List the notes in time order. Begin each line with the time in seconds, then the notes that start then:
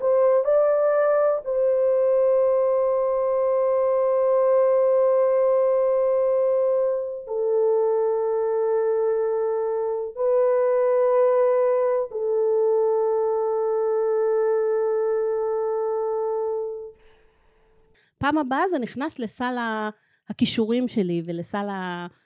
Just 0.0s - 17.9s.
0.00 C5
0.44 D5
1.44 C5
7.27 A4
10.15 B4
12.11 A4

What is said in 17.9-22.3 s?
פעם הבאה זה נכנס לסל הכישורים שלי, ולסל ה...